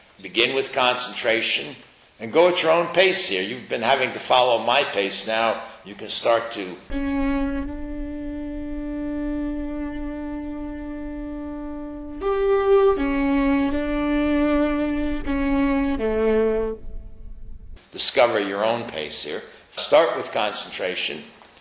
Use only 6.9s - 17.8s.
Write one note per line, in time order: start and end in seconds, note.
6.90 7.66 C#4
7.66 12.21 D4
12.21 12.97 G4
12.97 13.71 C#4
13.71 15.23 D4
15.25 15.98 C#4
15.98 16.74 A3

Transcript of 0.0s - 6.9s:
Begin with concentration and go at your own pace here. You've been having to follow my pace now. You can start to